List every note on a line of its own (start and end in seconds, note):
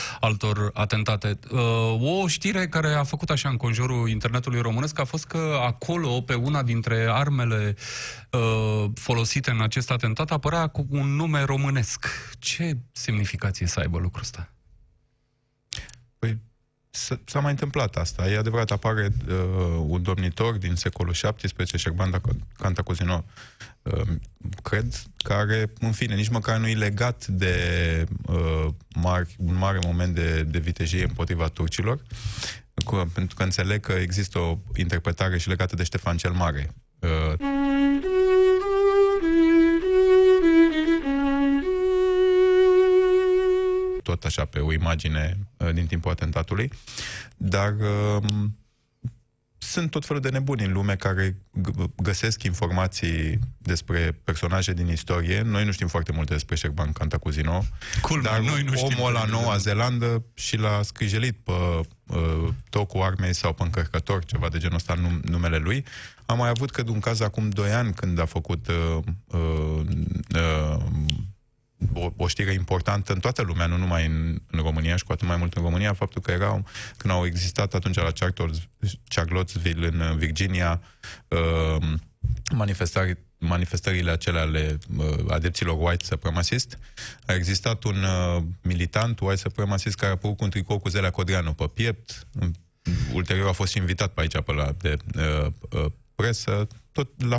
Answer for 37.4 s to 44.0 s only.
37.40 38.00 C#4
38.03 38.60 F#4
38.60 39.20 G4
39.21 39.81 E4
39.82 40.41 F#4
40.41 40.71 E4
40.71 40.85 D#4
40.85 41.00 E4
41.02 41.62 C#4
41.62 44.00 F#4